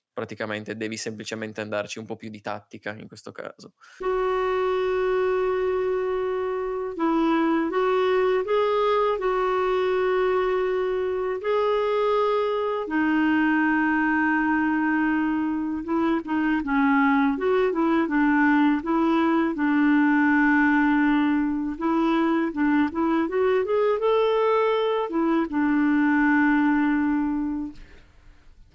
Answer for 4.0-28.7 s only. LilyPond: \new Staff \with { instrumentName = "clarinet" } { \time 4/4 \tempo 4 = 81 fis'1 | e'4 fis'4 gis'4 fis'4~ | fis'2 gis'2 | dis'1 |
e'8 dis'8 cis'4 fis'8 e'8 d'4 | e'4 d'2. | e'4 d'8 e'8 fis'8 gis'8 a'4~ | a'8 e'8 d'2. | }